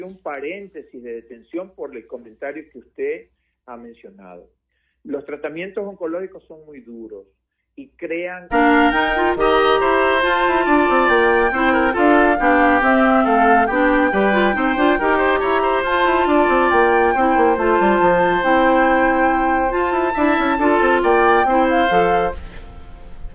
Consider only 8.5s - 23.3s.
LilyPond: <<
  \new Staff \with { instrumentName = "flute" } { \time 4/4 \tempo 4 = 139 f''4 g''4 ais''2 | a''2 g''2 | f''2 e''4 f''4 | g''1 |
ais''4 a''2 g''4~ | g''4 a''2 g''4~ | g''2 a''2~ | a''4 g''4. f''4. | }
  \new Staff \with { instrumentName = "oboe" } { \time 4/4 ais'2 dis''4 c''4~ | c''4 d''2 c''8 ais'8 | a'4 g'2 a'4 | g'4 b'4 c''4 ais'8 c''8 |
cis''8 c''4. d''2 | c''1~ | c''2. e''4 | a'4 d''4 c''2 | }
  \new Staff \with { instrumentName = "clarinet" } { \time 4/4 d'4 dis'8 f'8 g'2 | f'2. e'4 | f'4 d'4 c'2 | d'4 g'8 f'8 dis'8 f'8 g'4~ |
g'4 f'2. | e'4 f'2 e'4~ | e'2 f'4 e'4 | f'2 e'4 a'4 | }
  \new Staff \with { instrumentName = "bassoon" } { \time 4/4 ais4 dis'4 dis4 e'4 | f'8 e'8 d'8 c'8 ais4 c'4 | d'4 b4 c'4 a4 | b4 g4 c'8 d'8 dis'4 |
e'4 f'8 e'8 d'8 c'8 ais4 | c'8 ais8 a8 g8 f4 c'4~ | c'2 f'8 e'8 d'8 cis'8 | d'8 c'8 ais4 c'4 f4 | }
>>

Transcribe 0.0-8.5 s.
un paréntesis de detención por el comentario que usted ha mencionado. Los tratamientos oncológicos son muy duros y crean